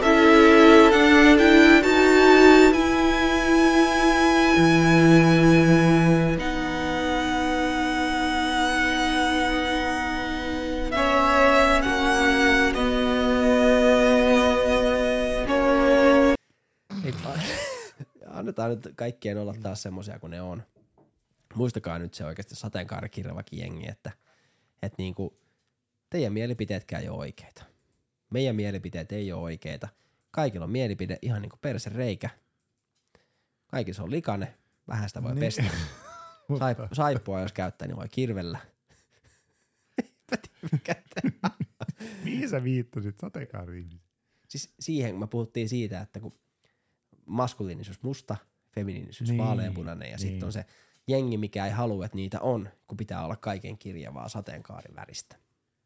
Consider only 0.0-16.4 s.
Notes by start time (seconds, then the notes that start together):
0.00 C#4 E4 A4 E5
0.91 D4 F#5
1.38 E4 G5
1.80 D#4 F#4 B4 A5
2.72 E4 G#5
4.56 E3
6.37 B3 D#4 F#5
10.91 C#4 C#5 E5
11.81 A#3 F#4 F#5
12.74 B3 D#5
15.45 A#3 C#4 C#5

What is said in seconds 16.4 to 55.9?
Ei, annetaan nyt kaikkien olla taas semmoisia kuin ne on. Muistakaa nyt se oikeasti sateenkaarikirjavakin jengi, että, että niinku, teidän mielipiteetkään ei ole oikeita. Meidän mielipiteet ei ole oikeita. Kaikilla on mielipide ihan niin kuin perse reikä. Kaikissa on likane, vähän sitä voi Niin. pestä. Saip, saippua jos käyttää, niin voi kirvellä. Eipä tiedä, mikä Mihin sä viittasit sateenkaari Siis siihen me puhuttiin siitä, että kun maskuliinisuus musta, feminiinisuus Niin, niin, vaaleanpunainen ja niin. sitten on se jengi, mikä ei halua, että niitä on, kun pitää olla kaiken kirjavaa sateenkaarin väristä.